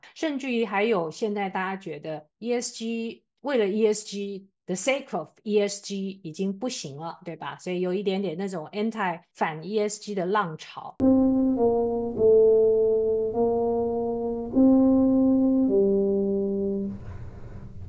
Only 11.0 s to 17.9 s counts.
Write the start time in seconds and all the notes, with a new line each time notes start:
11.00 C4
11.57 A#3
12.17 A3
13.33 A#3
14.54 C4
15.68 G3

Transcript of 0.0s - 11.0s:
甚至于还有现在大家觉得 ESG 为了 ESG The sake of ESG 已经不行了，对吧？所以有一点点那种 anti 反 ESG 的浪潮。